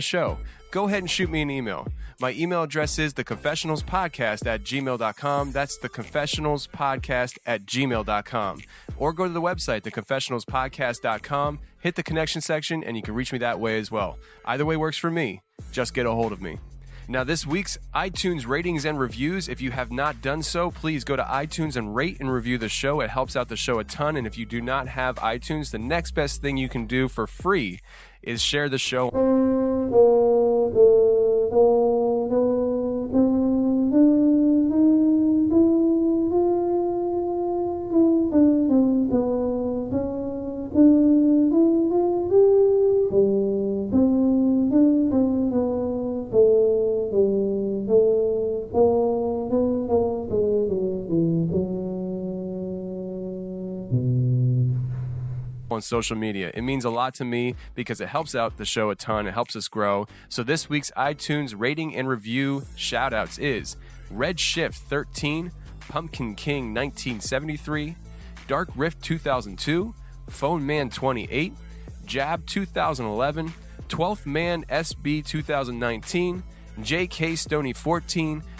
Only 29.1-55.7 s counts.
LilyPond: \new Staff \with { instrumentName = "tuba" } { \time 4/4 \tempo 4 = 75 c'4 ais4 a4 ais4 | b4 c'4 d'4 dis'4 | e'4 f'2 e'8 d'8 | c'8 b4 cis'4 d'4 e'8 |
f'8 g'4 g4 c'4 d'8 | c'8 b4 a4 g4 a8~ | a8 ais4 b8 ais8 gis8 fis8 e8 | fis2. b,4 | }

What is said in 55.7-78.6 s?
on social media. It means a lot to me because it helps out the show a ton. It helps us grow. So this week's iTunes rating and review shout outs is Redshift 13, Pumpkin King 1973, Dark Rift 2002, Phone Man 28, Jab 2011, 12th Man SB 2019, JK Stony 14,